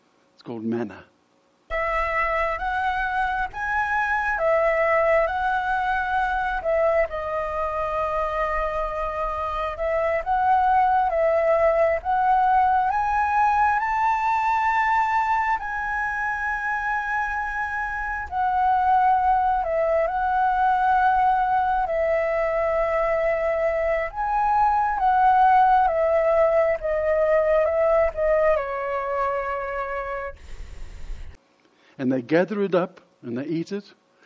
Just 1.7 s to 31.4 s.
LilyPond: \new Staff \with { instrumentName = "flute" } { \time 4/4 \tempo 4 = 67 e''4 fis''4 gis''4 e''4 | fis''4. e''8 dis''2~ | dis''4 e''8 fis''4 e''4 fis''8~ | fis''8 gis''4 a''2 gis''8~ |
gis''2~ gis''8 fis''4. | e''8 fis''2 e''4.~ | e''4 gis''4 fis''4 e''4 | dis''4 e''8 dis''8 cis''2 | }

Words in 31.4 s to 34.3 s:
And they gather it up and they eat it.